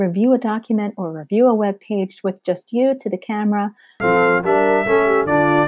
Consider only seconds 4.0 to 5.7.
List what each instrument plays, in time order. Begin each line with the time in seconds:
4.00 tuba F3, trombone C4, horn A4, trumpet F5
4.43 tuba G3, trombone D4, horn A#4, trumpet E5
4.85 tuba A3, trombone C#4, horn A4
5.05 horn G4
5.25 tuba D3, trombone D4, horn F4, trumpet D5